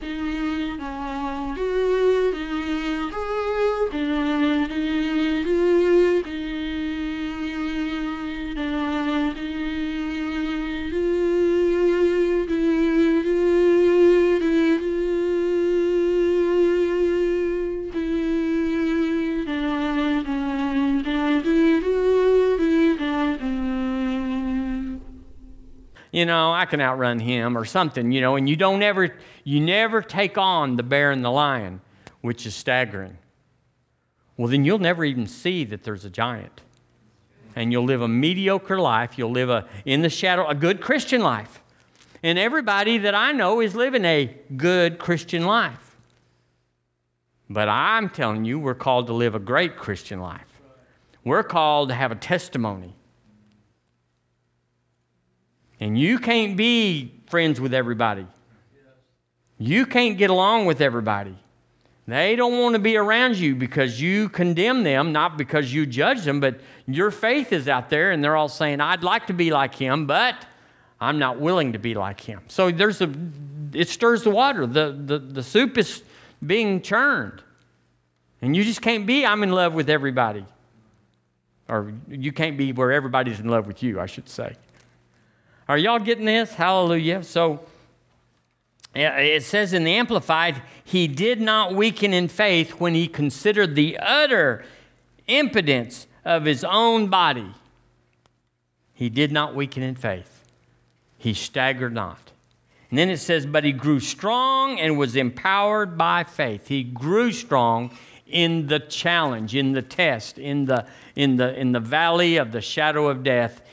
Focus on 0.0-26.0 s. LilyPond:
\new Staff \with { instrumentName = "viola" } { \time 4/4 \tempo 4 = 77 dis'4 cis'4 fis'4 dis'4 | gis'4 d'4 dis'4 f'4 | dis'2. d'4 | dis'2 f'2 |
e'4 f'4. e'8 f'4~ | f'2. e'4~ | e'4 d'4 cis'4 d'8 e'8 | fis'4 e'8 d'8 c'2 | }